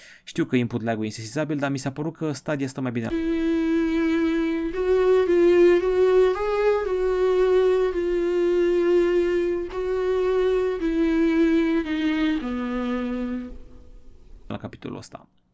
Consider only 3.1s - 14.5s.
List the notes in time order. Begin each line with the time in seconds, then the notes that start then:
3.10 E4
4.73 F#4
5.27 F4
5.80 F#4
6.34 G#4
6.85 F#4
7.92 F4
9.71 F#4
10.80 E4
11.84 D#4
12.41 B3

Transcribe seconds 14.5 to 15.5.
la capitolul ăsta.